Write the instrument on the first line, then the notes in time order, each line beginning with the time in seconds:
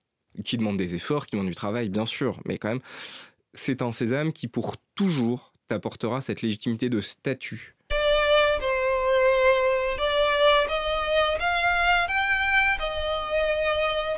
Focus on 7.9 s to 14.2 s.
violin
7.90 D5
8.60 C5
9.97 D5
10.68 D#5
11.39 F5
12.08 G5
12.79 D#5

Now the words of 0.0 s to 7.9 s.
qui demande des efforts, qui demande du travail, bien sûr, mais quand même, c'est un sésame qui pour toujours t'apportera cette légitimité de statut,